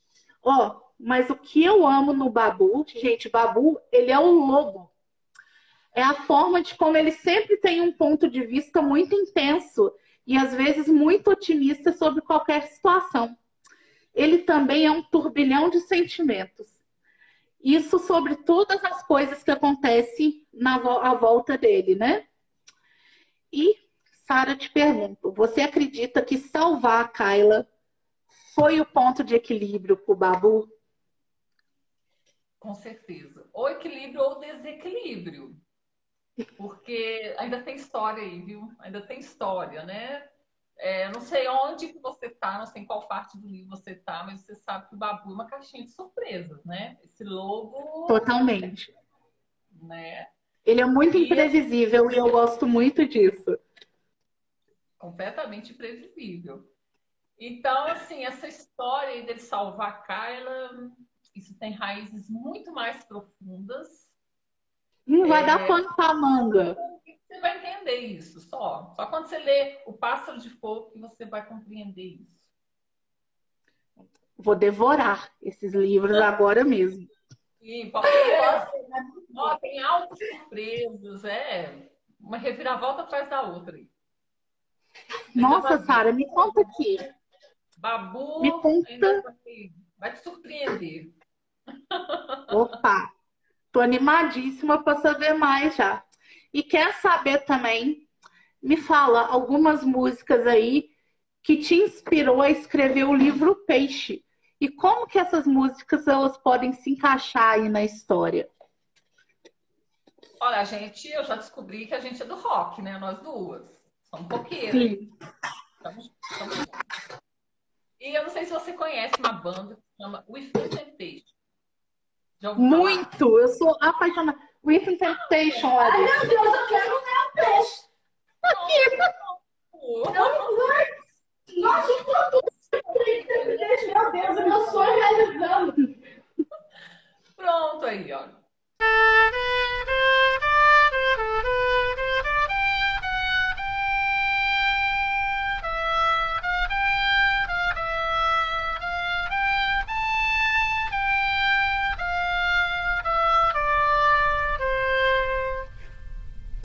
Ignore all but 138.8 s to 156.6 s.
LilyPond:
\new Staff \with { instrumentName = "oboe" } { \time 4/4 \tempo 4 = 114 a'4 b'4 c''4 d''4 | c''8 a'8 b'4 c''8 d''8 g''4 | fis''4 g''2.~ | g''4 e''4. f''8 g''4~ |
g''8 f''8 e''2 f''4 | g''4 a''2 g''4~ | g''4 f''2 e''4 | d''2 c''2 | }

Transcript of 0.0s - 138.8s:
Ó, mas o que eu amo no Babu, gente, Babu, ele é um lobo. É a forma de como ele sempre tem um ponto de vista muito intenso e às vezes muito otimista sobre qualquer situação. Ele também é um turbilhão de sentimentos. Isso sobre todas as coisas que acontecem na à volta dele, né? Sara, te pergunto, você acredita que salvar a Kyla foi o ponto de equilíbrio para o Babu? Com certeza. Ou equilíbrio ou desequilíbrio. Porque ainda tem história aí, viu? Ainda tem história, né? É, não sei onde que você tá, não sei em qual parte do livro você tá, mas você sabe que o Babu é uma caixinha de surpresas, né? Esse lobo. Totalmente. Né? Ele é muito e... imprevisível e eu gosto muito disso completamente previsível. Então, assim, essa história dele salvar a Kyla, isso tem raízes muito mais profundas. Não vai é... dar pano pra manga. Você vai entender isso só. Só quando você lê O Pássaro de Fogo que você vai compreender isso. Vou devorar esses livros agora mesmo. Sim, porque ó, tem altas surpresas, é uma reviravolta atrás da outra. Aí. Nossa, Sara, me conta aqui. Babu me conta... vai te surpreender. Opa, tô animadíssima para saber mais já. E quer saber também? Me fala algumas músicas aí que te inspirou a escrever o livro Peixe. E como que essas músicas elas podem se encaixar aí na história? Olha, a gente, eu já descobri que a gente é do rock, né? Nós duas. Somos pouquinho. Sim. E eu não sei se você conhece uma banda que se chama Within Temptation. Muito! Falar? Eu sou apaixonada. Within Temptation, Ai, meu Deus, eu quero um peixe. Aqui. Nossa, meu Deus, meu sonho realizando. Pronto aí, ó.